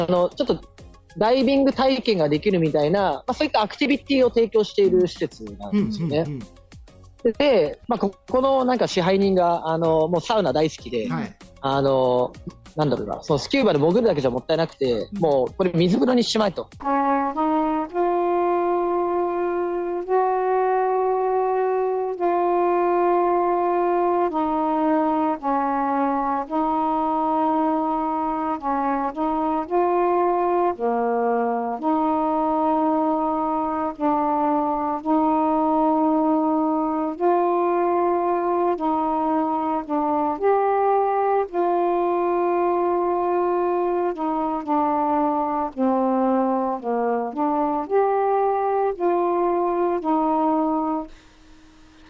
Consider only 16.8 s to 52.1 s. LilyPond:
\new Staff \with { instrumentName = "saxophone" } { \time 4/4 \tempo 4 = 56 cis'8 dis'8 f'2 fis'4~ | fis'4 f'2 dis'4 | cis'4 dis'2 cis'8 dis'8 | f'4 ais4 dis'2 |
d'4 dis'2 f'4~ | f'8 dis'4 d'8 g'4 f'4~ | f'4. dis'8 d'4 c'4 | ais8 d'8 g'4 f'4 dis'4 | }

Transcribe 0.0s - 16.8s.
あの、ちょっと、ダイビング体験ができるみたいな、まあ、そういったアクティビティを提供している施設なんうんですよね。うんうん。で、まあ、ここのなんか支配人が、あの、もうサウナ大好きで、はいあの、なんだろうな、そのスキューバで潜るだけじゃもったいなくて、もうこれ水風呂にしまえと。